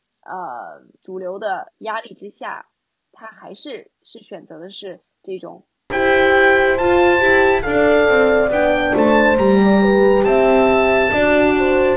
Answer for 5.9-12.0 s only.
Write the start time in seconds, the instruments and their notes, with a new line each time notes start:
5.90 double bass E4, horn G4 C5, oboe G5
6.77 double bass F4, horn F4, oboe A5
7.18 double bass E4, horn G4
7.62 double bass D4, horn A4 D5, oboe F5
8.08 double bass C4
8.50 double bass B3, horn D4, oboe G5
8.94 double bass A3, horn C5, oboe A5
9.37 double bass G3, horn G4, oboe A#5
9.62 horn D5
9.82 horn B4
10.23 double bass C4, horn E5, oboe A5
11.11 double bass D4, horn F#4 D5
11.57 horn C5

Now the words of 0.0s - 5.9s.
呃主流的压力之下，他还是是选择的是这种